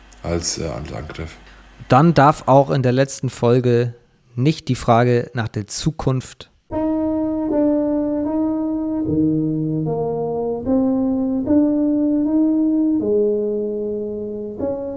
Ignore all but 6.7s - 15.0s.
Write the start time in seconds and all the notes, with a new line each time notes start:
6.71 D#4
7.50 D4
8.25 D#4
9.07 D#3
9.85 A#3
10.65 C4
11.46 D4
12.24 D#4
12.99 G#3
14.59 C#4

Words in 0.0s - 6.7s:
als äh, Angriff. Dann darf auch in der letzten Folge nicht die Frage nach der Zukunft